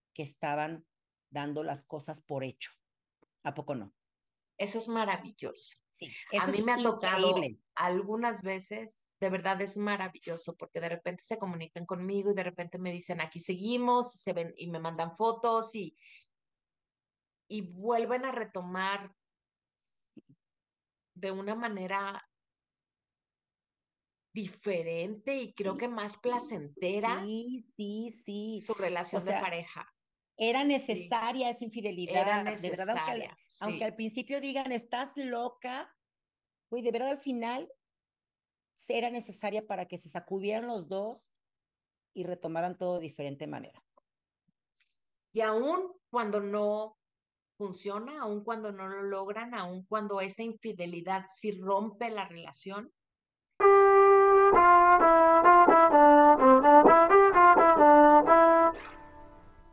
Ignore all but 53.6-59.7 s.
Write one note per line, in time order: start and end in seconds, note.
53.60 54.53 G4
54.55 55.00 F4
55.00 55.44 E4
55.44 55.67 F4
55.69 55.91 E4
55.91 56.38 D4
56.39 56.62 C4
56.62 56.85 D4
56.86 57.10 E4
57.10 57.33 G4
57.33 57.57 F4
57.58 57.77 E4
57.77 58.24 D4
58.26 58.73 E4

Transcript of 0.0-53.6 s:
que estaban dando las cosas por hecho. ¿A poco no? Eso es maravilloso. Sí, a mí me ha tocado algunas veces, de verdad es maravilloso porque de repente se comunican conmigo y de repente me dicen, aquí seguimos, se ven y me mandan fotos y, y vuelven a retomar de una manera diferente y creo que más placentera sí, sí, sí. su relación de pareja. Era necesaria esa infidelidad. Era necesaria, de verdad, aunque, al, aunque al principio digan, estás loca, güey, de verdad al final era necesaria para que se sacudieran los dos y retomaran todo de diferente manera. Y aún cuando no funciona, aún cuando no lo logran, aún cuando esa infidelidad sí rompe la relación,